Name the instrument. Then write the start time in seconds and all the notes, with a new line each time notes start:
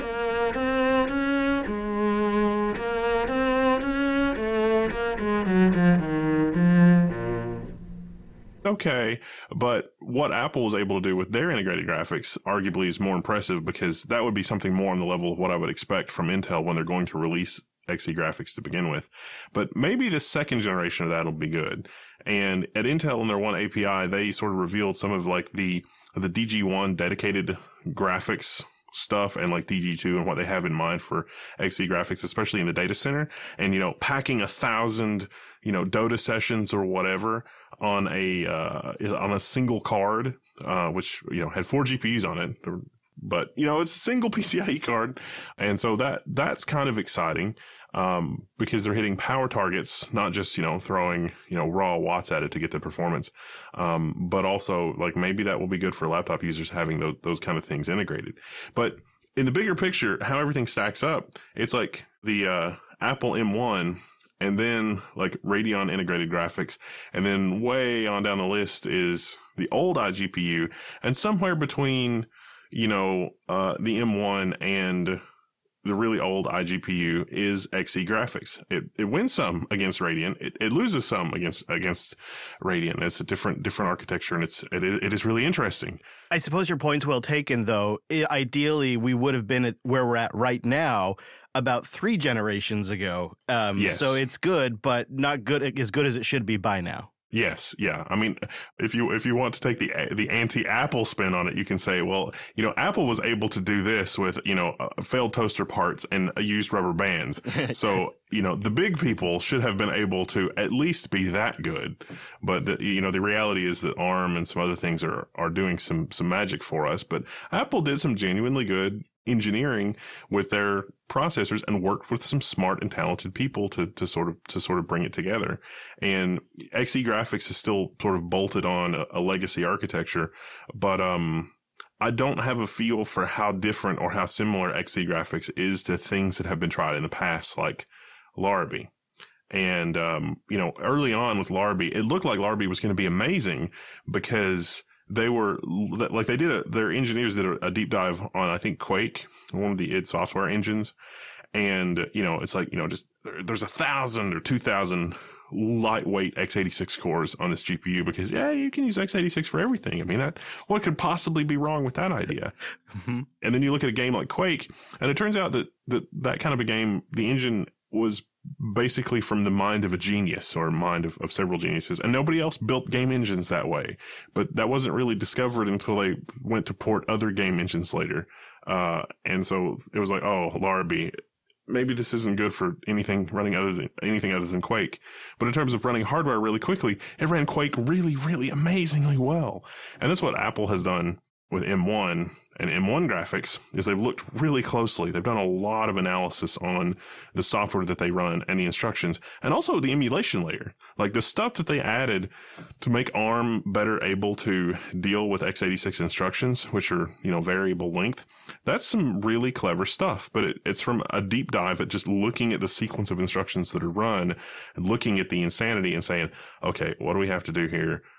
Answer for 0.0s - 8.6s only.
cello
0.00 A#3
0.54 C4
1.08 C#4
1.66 G#3
2.75 A#3
3.28 C4
3.81 C#4
4.35 A3
4.90 A#3
5.19 G#3
5.46 F#3
5.74 F3
5.98 D#3
6.54 F3
7.09 A#2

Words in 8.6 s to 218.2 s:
okay. But what Apple was able to do with their integrated graphics arguably is more impressive because that would be something more on the level of what I would expect from Intel when they're going to release Xe graphics to begin with. But maybe the second generation of that will be good. And at Intel in their oneAPI, they sort of revealed some of like the, the DG1 dedicated graphics stuff and like DG2 and what they have in mind for Xe graphics, especially in the data center. And, you know, packing a thousand, you know, Dota sessions or whatever on a, uh, on a single card, uh, which, you know, had four GPUs on it. But, you know, it's a single PCIe card. And so that, that's kind of exciting. Um, because they're hitting power targets, not just, you know, throwing, you know, raw watts at it to get the performance. Um, but also like maybe that will be good for laptop users having those, those kind of things integrated. But in the bigger picture, how everything stacks up, it's like the, uh, Apple M1 and then like Radeon integrated graphics. And then way on down the list is the old iGPU and somewhere between, you know, uh, the M1 and the really old iGPU is Xe graphics. It, it wins some against Radeon. It, it loses some against, against Radeon. It's a different, different architecture and it's, it, it is really interesting. I suppose your point's well taken, though. It, ideally, we would have been at where we're at right now about three generations ago. Um, Yes. So it's good, but not good as good as it should be by now. Yes, yeah. I mean, if you if you want to take the the anti-Apple spin on it, you can say, well, you know, Apple was able to do this with you know uh, failed toaster parts and uh, used rubber bands. so you know, the big people should have been able to at least be that good. But the, you know, the reality is that ARM and some other things are are doing some some magic for us. But Apple did some genuinely good engineering with their processors and worked with some smart and talented people to, to sort of, to sort of bring it together. And XE graphics is still sort of bolted on a, a legacy architecture, but, um, I don't have a feel for how different or how similar XE graphics is to things that have been tried in the past, like Larrabee. And, um, you know, early on with Larrabee, it looked like Larrabee was going to be amazing because they were like they did a, their engineers did a, a, deep dive on I think Quake, one of the id Software engines, and you know it's like you know just there's a thousand or two thousand lightweight x86 cores on this GPU because yeah you can use x86 for everything. I mean that what could possibly be wrong with that idea? mm-hmm. And then you look at a game like Quake, and it turns out that that that kind of a game the engine was basically from the mind of a genius or mind of, of several geniuses. And nobody else built game engines that way. But that wasn't really discovered until they went to port other game engines later. Uh, and so it was like, oh, Larrabee, maybe this isn't good for anything running other than anything other than Quake. But in terms of running hardware really quickly, it ran Quake really, really amazingly well. And that's what Apple has done with M1 and M1 graphics is they've looked really closely. They've done a lot of analysis on the software that they run and the instructions and also the emulation layer. Like the stuff that they added to make ARM better able to deal with x86 instructions, which are, you know, variable length. That's some really clever stuff, but it, it's from a deep dive at just looking at the sequence of instructions that are run and looking at the insanity and saying, okay, what do we have to do here?